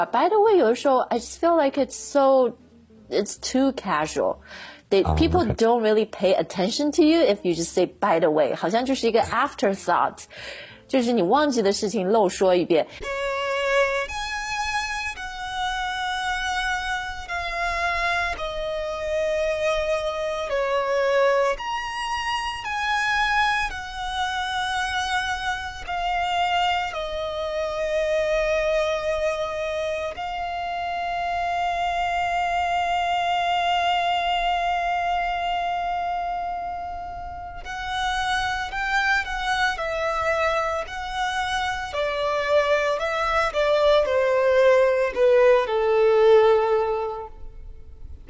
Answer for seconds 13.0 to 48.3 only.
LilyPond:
\new Staff \with { instrumentName = "violin" } { \time 4/4 \tempo 4 = 56 cis''4 gis''4 fis''2 | f''4 dis''2 cis''4 | ais''4 gis''4 fis''2 | f''4 dis''2. |
f''1~ | f''2. fis''4 | g''8 fis''8 e''4 fis''4 d''4 | e''8 d''8 c''4 b'8 a'4. | }